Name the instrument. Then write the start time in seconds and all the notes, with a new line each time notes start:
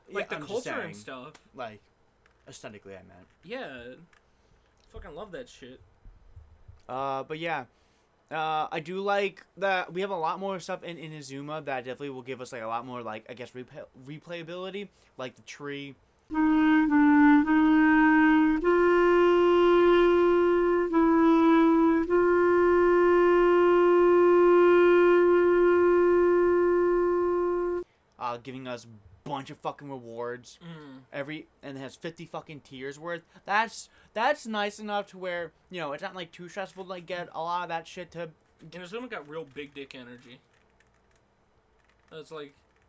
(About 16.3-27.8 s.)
clarinet
16.30 D#4
16.87 D4
17.43 D#4
18.61 F4
20.89 E4
22.06 F4